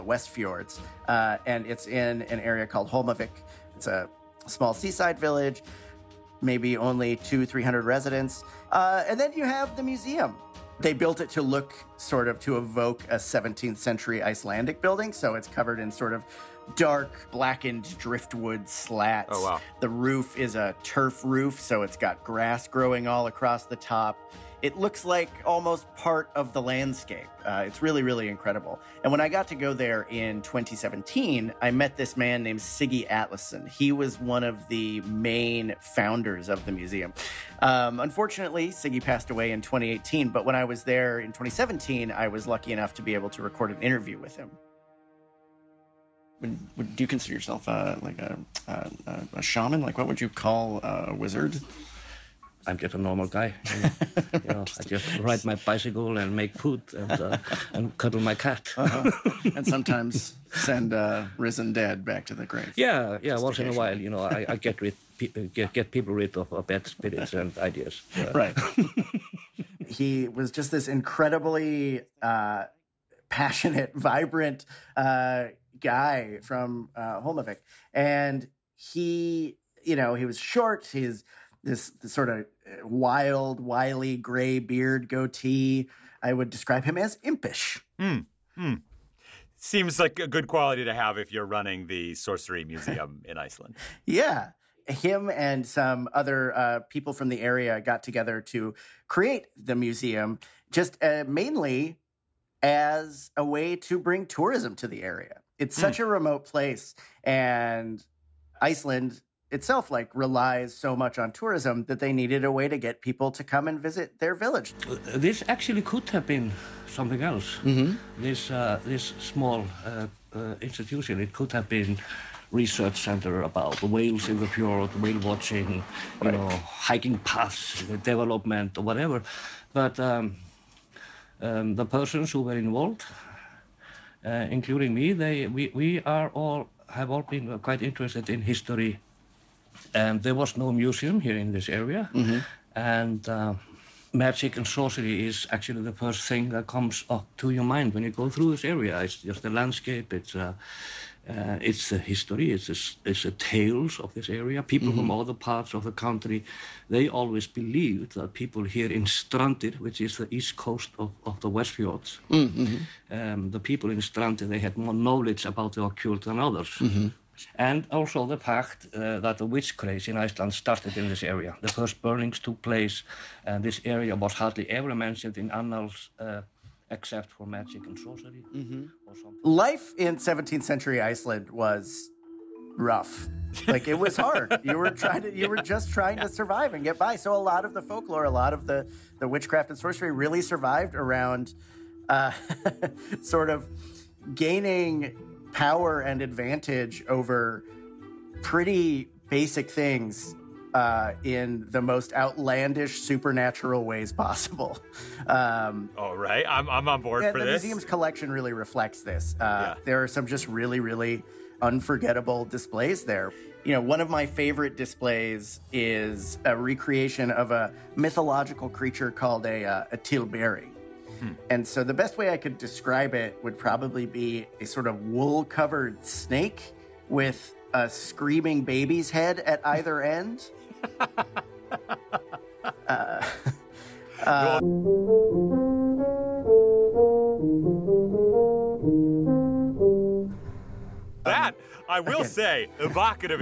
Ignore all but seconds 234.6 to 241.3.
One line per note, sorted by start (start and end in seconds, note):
234.60 234.83 F3
234.84 235.06 G3
235.06 235.29 A3
235.31 235.50 F3
235.50 235.97 C4
235.97 236.44 C#4
236.45 236.91 A3
236.94 237.38 A#3
237.38 237.62 D#3
237.64 237.86 F3
237.86 238.09 G3
238.12 238.32 G#3
238.32 238.79 A#3
238.82 239.25 D#3
239.25 239.72 C4
239.78 240.25 G3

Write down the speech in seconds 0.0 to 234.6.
West Fjords, uh, and it's in an area called Holmavik. It's a small seaside village, maybe only two, three hundred residents, uh, and then you have the museum. They built it to look sort of to evoke a 17th century Icelandic building, so it's covered in sort of dark, blackened driftwood slats. Oh, wow. The roof is a turf roof, so it's got grass growing all across the top. It looks like almost part of the landscape. Uh, it's really, really incredible. And when I got to go there in 2017, I met this man named Siggy Atlason. He was one of the main founders of the museum. Um, unfortunately, Siggy passed away in 2018, but when I was there in 2017, I was lucky enough to be able to record an interview with him. Would, would, do you consider yourself uh, like a, a, a shaman? Like, what would you call a wizard? I'm just a normal guy. You know, I just ride my bicycle and make food and, uh, and cuddle my cat. Uh-huh. and sometimes Send uh, risen dead back to the grave. Yeah, yeah. once in a while, you know, I, I get rid pe- get, get people rid of uh, bad spirits and ideas. Uh, Right. he was just this incredibly uh, passionate, vibrant uh, guy from uh, Holmavik. And he, you know, he was short. He's this, this sort of uh, wild, wily gray beard goatee. I would describe him as impish. Hmm. Seems like a good quality to have if you're running the Sorcery Museum in Iceland. Yeah. Him and some other uh, people from the area got together to create the museum, just uh, mainly as a way to bring tourism to the area. It's such a remote place, and Iceland itself like relies so much on tourism that they needed a way to get people to come and visit their village. this actually could have been something else. This uh, this small uh, uh, institution, it could have been research center about the whales in the fjord, whale watching, you know, hiking paths, development or whatever. But um, um, the persons who were involved, uh, including me, they we, we are all have all been quite interested in history. And there was no museum here in this area, and. Uh, magic and sorcery is actually the first thing that comes up to your mind when you go through this area. It's just the landscape. It's uh, uh, it's the history. It's the, it's the tales of this area. People from other parts of the country, they always believed that people here in Strandir, which is the east coast of, of the West Fjords, um, the people in Strandir, they had more knowledge about the occult than others. And also the fact uh, that the witch craze in Iceland started in this area. The first burnings took place, and this area was hardly ever mentioned in annals uh, except for magic and sorcery. Or something. Life in 17th century Iceland was rough. Like it was hard. you were trying to you were just trying to survive and get by. So a lot of the folklore, a lot of the the witchcraft and sorcery really survived around uh, sort of gaining power and advantage over pretty basic things uh, in the most outlandish supernatural ways possible. Um, All right, I'm, I'm on board for the this. museum's collection really reflects this. Uh, Yeah. There are some just really, really unforgettable displays there. You know, one of my favorite displays is a recreation of a mythological creature called a, uh, a tilberi. Hmm. And so the best way I could describe it would probably be a sort of wool covered snake with a screaming baby's head at either end. well,